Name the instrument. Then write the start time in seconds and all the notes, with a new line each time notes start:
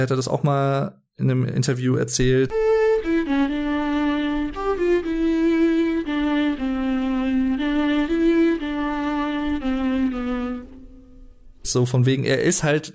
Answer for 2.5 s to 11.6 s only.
viola
2.50 A4
3.03 E4
3.26 C#4
3.48 D4
4.54 G4
4.77 F4
5.03 E4
6.05 D4
6.58 C4
7.58 D4
8.08 E4
8.59 D4
9.60 C4
10.11 B3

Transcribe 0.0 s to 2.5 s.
hatte das auch mal in einem Interview erzählt,